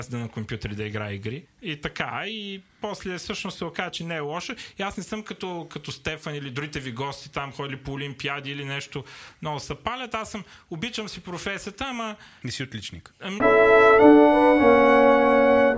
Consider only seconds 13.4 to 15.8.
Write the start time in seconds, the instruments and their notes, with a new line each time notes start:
13.40 tuba C#4, trombone E4, horn A4, trumpet E5
13.97 trombone D4, tuba D4, trumpet F#5
14.31 horn B4
14.56 tuba A#3, trombone C#4, horn C#5